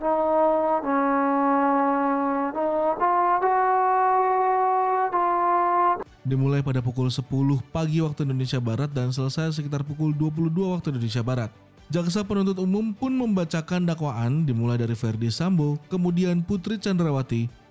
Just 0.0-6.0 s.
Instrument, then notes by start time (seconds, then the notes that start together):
trombone
0.00 D#4
0.83 C#4
2.54 D#4
2.99 F4
3.41 F#4
5.11 F4